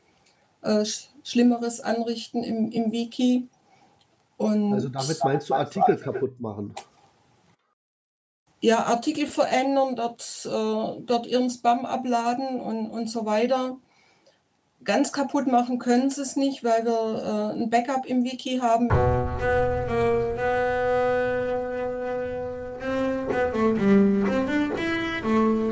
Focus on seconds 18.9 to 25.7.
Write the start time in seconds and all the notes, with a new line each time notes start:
18.91 B2
19.39 B3
19.88 A#3
20.36 B3
22.80 C4
23.31 B3
23.52 A3
23.77 G3
24.27 C4
24.47 D4
24.77 E4
25.23 A3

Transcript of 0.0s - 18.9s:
äh, Schlimmeres anrichten im, im Wiki. Und also damit meinst du Artikel kaputt machen? Ja, Artikel verändern, dort, äh, dort ihren Spam abladen und, und so weiter. Ganz kaputt machen können sie es nicht, weil wir äh, ein Backup im Wiki haben.